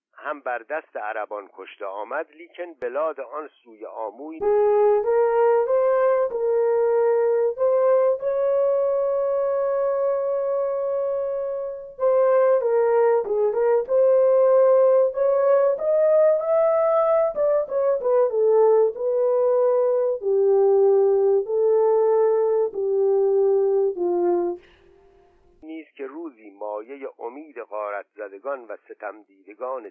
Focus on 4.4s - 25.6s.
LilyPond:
\new Staff \with { instrumentName = "horn" } { \time 4/4 \tempo 4 = 95 gis'4 ais'4 c''4 ais'4~ | ais'4 c''4 cis''2~ | cis''1 | c''4 ais'4 gis'8 ais'8 c''4~ |
c''4 cis''4 dis''4 e''4~ | e''8 d''8 cis''8 b'8 a'4 b'4~ | b'4 g'2 a'4~ | a'4 g'2 f'4 | }